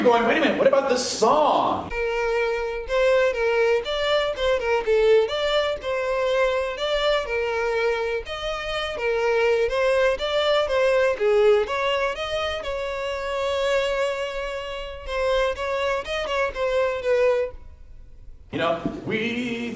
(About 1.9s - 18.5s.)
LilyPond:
\new Staff \with { instrumentName = "violin" } { \time 4/4 \tempo 4 = 123 ais'2 c''4 ais'4 | d''4 c''8 ais'8 a'4 d''4 | c''2 d''4 ais'4~ | ais'4 dis''4. ais'4. |
c''4 d''4 c''4 gis'4 | cis''4 dis''4 cis''2~ | cis''2. c''4 | cis''4 dis''8 cis''8 c''4 b'4 | }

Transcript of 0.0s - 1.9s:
going, wait a minute, what about this song?